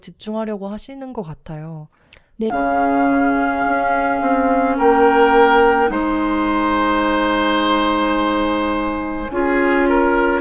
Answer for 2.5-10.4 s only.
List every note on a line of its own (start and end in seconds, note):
2.50 3.65 C#3
2.50 5.86 C#4
2.50 4.76 G#4
2.50 4.77 F5
3.66 4.21 C#4
4.21 4.77 C4
4.76 5.89 A#3
4.76 5.90 A#4
4.76 5.91 G5
5.86 9.29 G#3
5.86 9.26 D#4
5.86 9.31 C5
5.86 10.41 G#5
9.30 10.41 C#4
9.30 10.41 F4
9.30 9.88 G#4
9.88 10.41 A#4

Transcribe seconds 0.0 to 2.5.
집중하려고 하시는 것 같아요. 네,